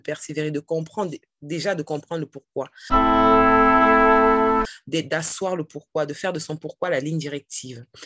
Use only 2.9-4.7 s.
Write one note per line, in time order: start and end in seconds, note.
2.90 3.75 A2
2.90 4.65 C4
2.90 4.64 E4
2.90 4.65 A4
3.80 4.65 A3